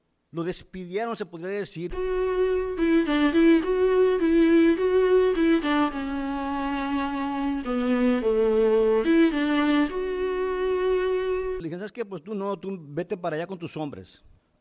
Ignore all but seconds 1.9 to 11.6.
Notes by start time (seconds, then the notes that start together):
1.92 F#4
2.77 E4
3.06 D4
3.32 E4
3.63 F#4
4.19 E4
4.76 F#4
5.35 E4
5.62 D4
5.91 C#4
7.64 B3
8.21 A3
9.04 E4
9.31 D4
9.89 F#4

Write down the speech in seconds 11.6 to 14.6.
Le dijeron, ¿sabes qué? Pues tú no, tú vete para allá con tus hombres.